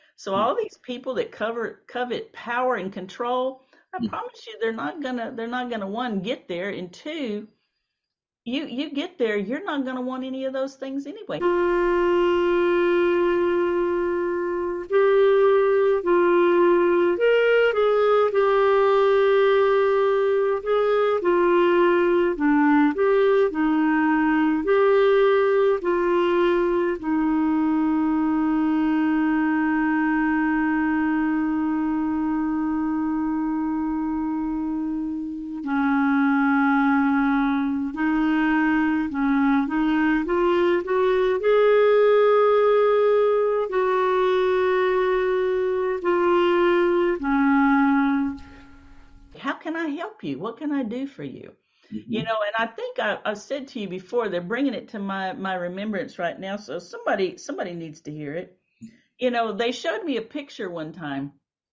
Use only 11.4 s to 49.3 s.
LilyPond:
\new Staff \with { instrumentName = "clarinet" } { \time 4/4 \tempo 4 = 52 f'2. g'4 | f'4 ais'8 gis'8 g'2 | gis'8 f'4 d'8 g'8 dis'4 g'8~ | g'8 f'4 dis'2~ dis'8~ |
dis'1~ | dis'4 cis'2 dis'4 | cis'8 dis'8 f'8 fis'8 gis'2 | fis'2 f'4 cis'4 | }